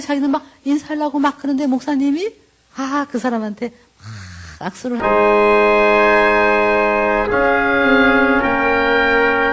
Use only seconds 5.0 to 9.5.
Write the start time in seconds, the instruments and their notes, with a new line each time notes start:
5.00 tuba G#3, trombone D#4, trumpet C5, oboe G#5
7.27 trombone C#4, tuba C#4, trumpet G#4, oboe F5
7.83 tuba C4
8.40 tuba A#3, trumpet A#4, oboe G5